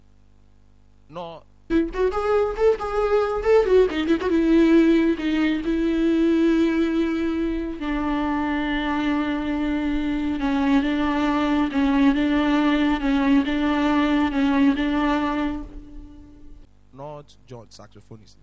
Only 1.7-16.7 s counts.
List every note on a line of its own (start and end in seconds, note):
1.70 1.90 E4
1.93 2.11 F#4
2.11 2.55 G#4
2.56 2.78 A4
2.79 3.43 G#4
3.43 3.65 A4
3.65 3.87 F#4
3.90 4.07 D#4
4.07 4.18 E4
4.21 4.29 F#4
4.29 5.16 E4
5.18 5.61 D#4
5.64 7.79 E4
7.79 10.40 D4
10.40 10.82 C#4
10.82 11.69 D4
11.71 12.14 C#4
12.14 13.00 D4
13.00 13.44 C#4
13.45 14.31 D4
14.31 14.75 C#4
14.76 15.62 D4